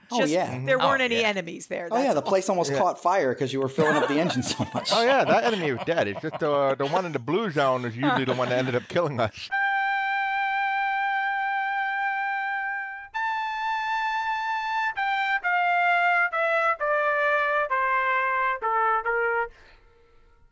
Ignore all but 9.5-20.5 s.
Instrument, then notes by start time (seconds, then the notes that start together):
trumpet
9.50 G5
13.13 A5
14.95 G5
15.42 F5
16.31 E5
16.79 D5
17.69 C5
18.62 A4
19.04 A#4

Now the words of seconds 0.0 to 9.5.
Oh, yeah. There mm-hmm. Oh, weren't any yeah. enemies there. Oh yeah, the all. place almost caught fire because you were filling up the engine so much. Oh yeah, that enemy was dead. It's just the the one in the blue zone is usually the one that ended up killing us.